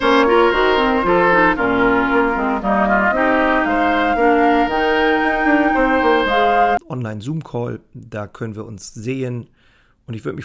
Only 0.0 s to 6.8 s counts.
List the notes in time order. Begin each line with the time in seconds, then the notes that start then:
0.00 A#3 C#4 C5 C#5
0.27 F4 A#4
0.51 D#3 F#4 C5
0.77 C4
1.03 F3 F4 A4
1.31 D#4
1.55 A#2 C#4 F4 A#4
2.12 A#3
2.34 G#3 C4
2.60 G3 A#3 D#4 D#5
2.87 F4
3.10 C4 D#4 G4
3.64 G#3 C5 F5
4.15 A#3 D4 A#4
4.67 D#3 D#4 G5
5.23 D#4
5.45 D4
5.74 C4 C5
6.02 A#3
6.25 G#3 G#4 F5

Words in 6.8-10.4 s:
Online-Zoom-Call. Da können wir uns sehen. Und ich würde mich